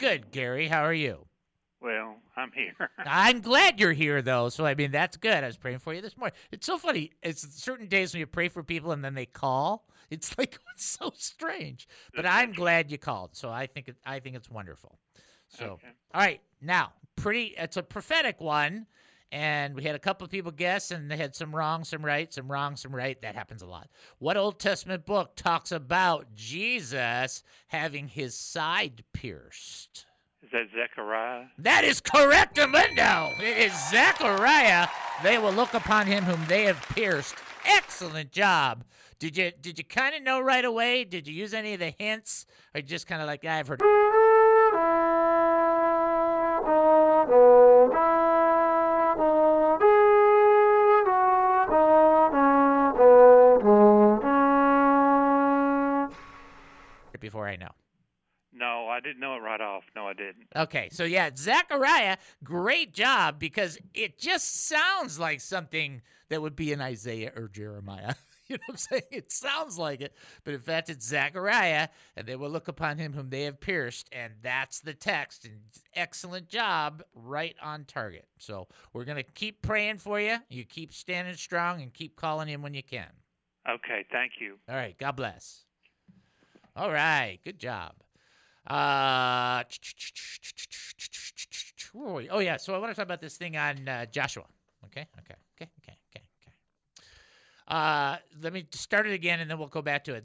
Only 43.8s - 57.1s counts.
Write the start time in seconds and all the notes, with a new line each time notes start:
43.80 G#4
44.11 A4
44.73 E4
46.66 D#4
47.27 B3
47.92 E4
49.17 D#4
49.80 G#4
51.05 F#4
51.70 D#4
52.31 C#4
52.97 B3
53.60 G#3
54.21 C#4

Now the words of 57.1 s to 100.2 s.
it before? I know. No, I didn't know it right off. No, I didn't. Okay, so yeah, Zechariah, great job because it just sounds like something that would be in Isaiah or Jeremiah. you know what I'm saying? It sounds like it, but in fact, it's Zechariah, and they will look upon him whom they have pierced, and that's the text. And excellent job, right on target. So we're gonna keep praying for you. You keep standing strong and keep calling him when you can. Okay, thank you. All right, God bless. All right, good job. Uh? Oh yeah, so I want to talk about this thing on uh, Joshua. Okay, okay, okay, okay, okay. Uh, let me start it again, and then we'll go back to it.